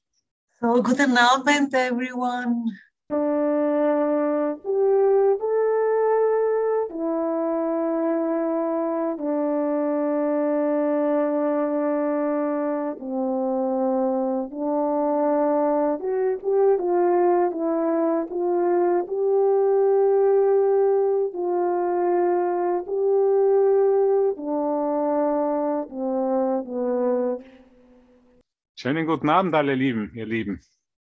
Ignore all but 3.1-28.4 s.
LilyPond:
\new Staff \with { instrumentName = "horn" } { \time 4/4 \tempo 4 = 79 d'2 g'4 a'4~ | a'4 e'2. | d'1~ | d'4 c'2 d'4~ |
d'4 fis'8 g'8 f'4 e'4 | f'4 g'2. | f'2 g'2 | d'2 c'4 b4 | }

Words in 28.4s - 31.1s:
Schönen guten Abend, alle Lieben, ihr Lieben.